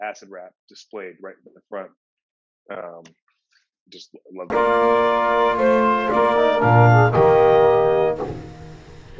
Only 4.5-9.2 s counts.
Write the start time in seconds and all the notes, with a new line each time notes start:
4.50 A#3 F4 A#4 D5
5.57 A3 C5
6.10 A#3 A#4 D5
6.35 D#4
6.58 A#2 D4 F5
6.89 G#4
7.11 D#3 A#3 G4 D#5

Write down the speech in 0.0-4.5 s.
acid rap displayed right in the front. Um, just love